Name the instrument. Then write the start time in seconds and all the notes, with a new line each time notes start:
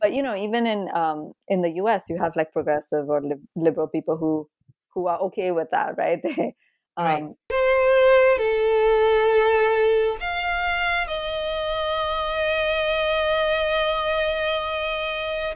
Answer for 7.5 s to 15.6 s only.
violin
7.50 C5
8.38 A4
10.20 F5
11.07 D#5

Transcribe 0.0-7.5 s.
but you know even in um, in the us you have like progressive or li- liberal people who who are okay with that right they um, right.